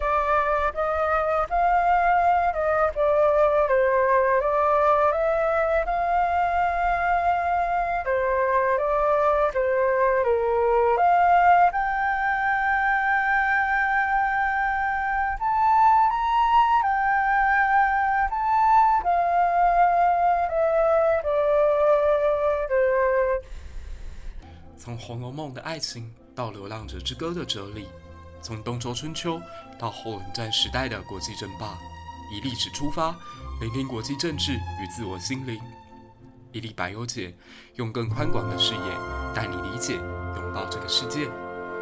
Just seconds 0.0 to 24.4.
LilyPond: \new Staff \with { instrumentName = "flute" } { \time 4/4 \tempo 4 = 82 d''4 dis''4 f''4. dis''8 | d''4 c''4 d''4 e''4 | f''2. c''4 | d''4 c''4 ais'4 f''4 |
g''1~ | g''4 a''4 ais''4 g''4~ | g''4 a''4 f''2 | e''4 d''2 c''4 | }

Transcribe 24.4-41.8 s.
从《红楼梦》的爱情到《流浪者之歌》的哲理，从东周春秋到后冷战时代的国际争霸，以历史出发，聆听国际政治与自我心灵。伊利百优解，用更宽广的视野带你理解、拥抱这个世界。